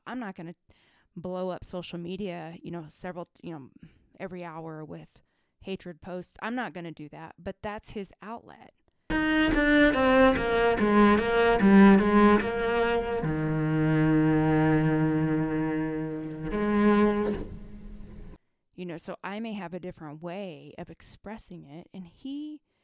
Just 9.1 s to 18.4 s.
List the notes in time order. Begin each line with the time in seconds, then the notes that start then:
9.10 D#4
9.54 D4
9.93 C4
10.36 A#3
10.79 G#3
11.18 A#3
11.60 G3
11.98 G#3
12.40 A#3
13.22 D#3
16.50 G#3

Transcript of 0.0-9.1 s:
I'm not going to blow up social media, you know, several, you know, every hour with hatred posts. I'm not going to do that, but that's his outlet.